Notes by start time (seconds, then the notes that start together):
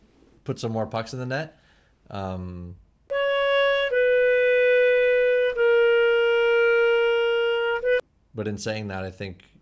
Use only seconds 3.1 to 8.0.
3.10 C#5
3.90 B4
5.55 A#4
7.82 B4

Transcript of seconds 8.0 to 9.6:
but in saying that, I think